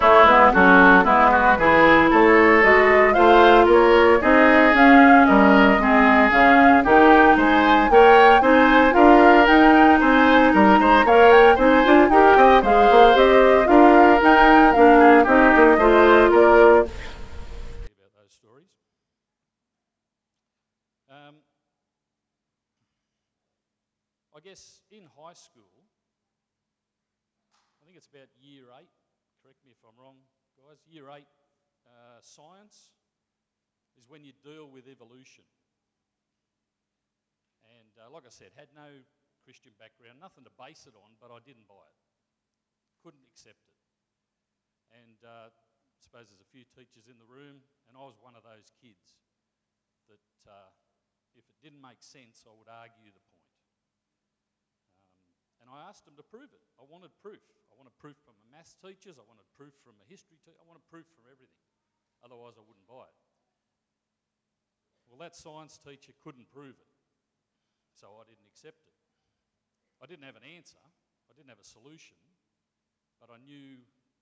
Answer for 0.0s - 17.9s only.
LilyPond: <<
  \new Staff \with { instrumentName = "flute" } { \time 4/4 \tempo 4 = 114 cis''8 b'8 a'4 b'2 | cis''4 dis''4 f''4 cis''4 | dis''4 f''4 dis''2 | f''4 g''4 gis''4 g''4 |
gis''4 f''4 g''4 gis''4 | ais''4 f''8 g''8 gis''4 g''4 | f''4 dis''4 f''4 g''4 | f''4 dis''2 d''4 | }
  \new Staff \with { instrumentName = "oboe" } { \time 4/4 e'4 fis'4 e'8 fis'8 gis'4 | a'2 c''4 ais'4 | gis'2 ais'4 gis'4~ | gis'4 g'4 c''4 cis''4 |
c''4 ais'2 c''4 | ais'8 c''8 cis''4 c''4 ais'8 dis''8 | c''2 ais'2~ | ais'8 gis'8 g'4 c''4 ais'4 | }
  \new Staff \with { instrumentName = "clarinet" } { \time 4/4 a8 b8 cis'4 b4 e'4~ | e'4 fis'4 f'2 | dis'4 cis'2 c'4 | cis'4 dis'2 ais'4 |
dis'4 f'4 dis'2~ | dis'4 ais'4 dis'8 f'8 g'4 | gis'4 g'4 f'4 dis'4 | d'4 dis'4 f'2 | }
  \new Staff \with { instrumentName = "bassoon" } { \time 4/4 a8 gis8 fis4 gis4 e4 | a4 gis4 a4 ais4 | c'4 cis'4 g4 gis4 | cis4 dis4 gis4 ais4 |
c'4 d'4 dis'4 c'4 | g8 gis8 ais4 c'8 d'8 dis'8 c'8 | gis8 ais8 c'4 d'4 dis'4 | ais4 c'8 ais8 a4 ais4 | }
>>